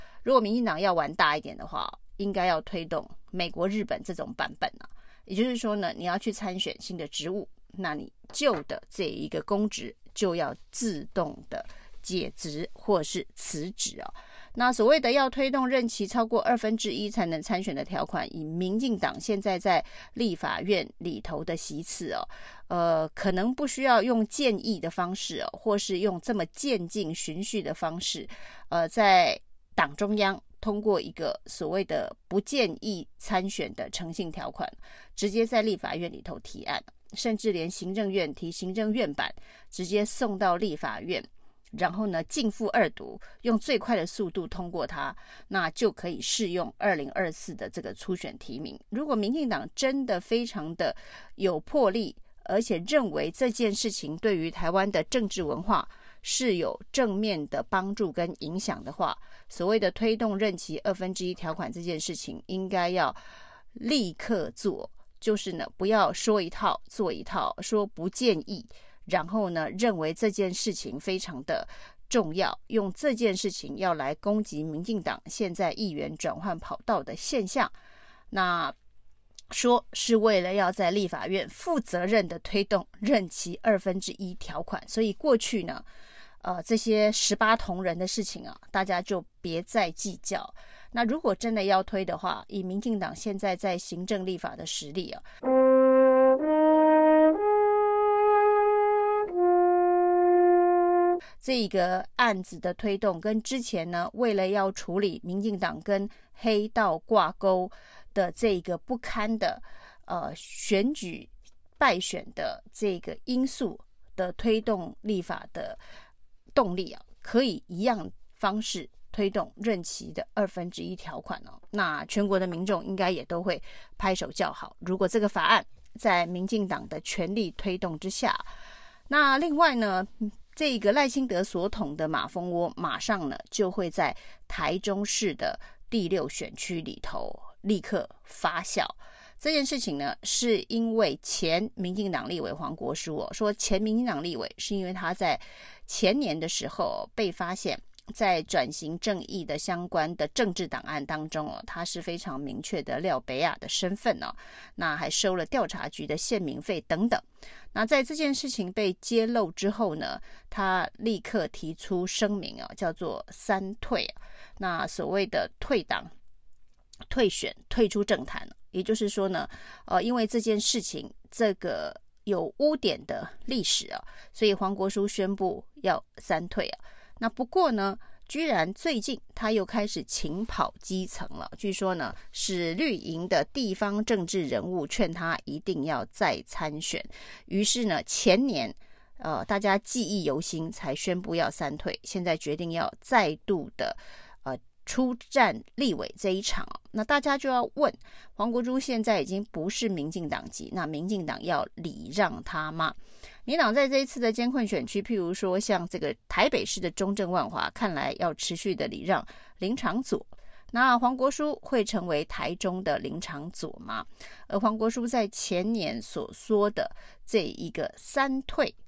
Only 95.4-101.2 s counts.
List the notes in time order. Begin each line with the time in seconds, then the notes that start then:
95.43 C4
96.39 D#4
97.34 G#4
99.27 F4